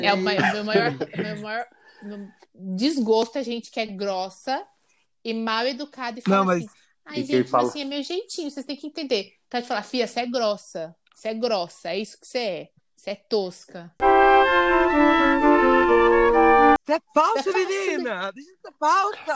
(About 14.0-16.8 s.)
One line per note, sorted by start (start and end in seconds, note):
14.00 14.46 E4
14.00 14.47 G4
14.00 14.88 C5
14.00 14.44 G5
14.44 14.69 F4
14.44 14.93 F4
14.44 16.30 A5
14.69 14.91 E4
14.88 15.15 D4
14.88 15.35 E5
14.95 15.41 E4
15.18 15.40 C#4
15.40 15.60 D4
15.40 16.30 F4
15.40 15.86 A4
15.60 15.83 C4
15.87 16.76 A#3
15.87 16.10 D5
16.10 16.32 C#5
16.30 16.53 E4
16.30 16.76 D5
16.30 16.76 G5
16.57 16.76 D4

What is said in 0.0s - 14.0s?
É o meu maior, meu maior desgosto é gente que é grossa e mal educada e fala Não, mas- assim. Ai, E gente, fala- assim, é meu jeitinho, vocês têm que entender. Então, de falar, filha, você é grossa. Você é grossa, é isso que você é. Você é tosca.